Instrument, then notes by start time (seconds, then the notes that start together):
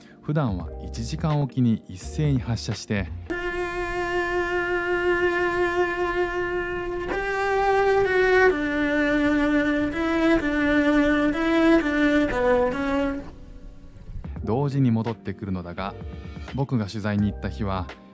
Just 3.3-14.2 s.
cello
3.30 F4
7.12 G4
8.05 F#4
8.50 D4
9.92 E4
10.40 D4
11.33 E4
11.81 D4
12.31 B3
12.72 C#4